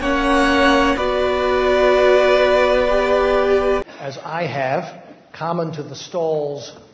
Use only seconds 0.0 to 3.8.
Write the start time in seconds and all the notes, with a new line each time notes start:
0.00 A#3 C#4 C#5 F#5
0.96 B3 F#4 B4 D5
2.89 G4